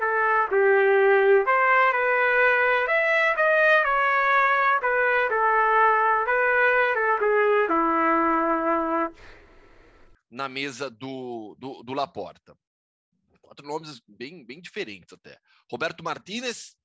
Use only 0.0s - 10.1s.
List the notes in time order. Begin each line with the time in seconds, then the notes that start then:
0.00 A4
0.51 G4
1.46 C5
1.92 B4
2.87 E5
3.36 D#5
3.84 C#5
4.82 B4
5.30 A4
6.26 B4
6.95 A4
7.20 G#4
7.69 E4